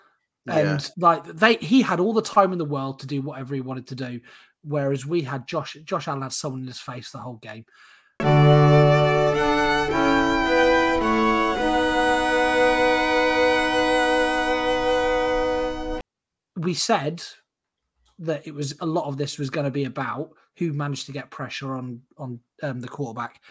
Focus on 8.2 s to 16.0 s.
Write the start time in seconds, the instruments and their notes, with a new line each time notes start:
8.20 double bass D3, saxophone F#4, viola A4, violin D5
9.32 double bass D4, saxophone D4, violin F#5
9.88 double bass C#4, saxophone E4, violin G5
10.44 double bass B3, viola B4
11.00 double bass A3, viola C#5, violin F#5
11.55 double bass B3, saxophone D#4, viola B4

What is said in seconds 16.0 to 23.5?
We said that it was a lot of this was going to be about who managed to get pressure on on um, the quarterback.